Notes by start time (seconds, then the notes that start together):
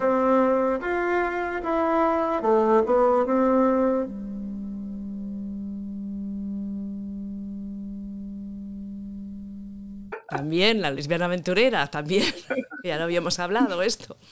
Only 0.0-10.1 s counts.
0.00 C4
0.80 F4
1.63 E4
2.41 A3
2.86 B3
3.25 C4
4.05 G3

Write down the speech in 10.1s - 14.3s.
También, la lesbiana aventurera, también. ya lo habíamos hablado esto.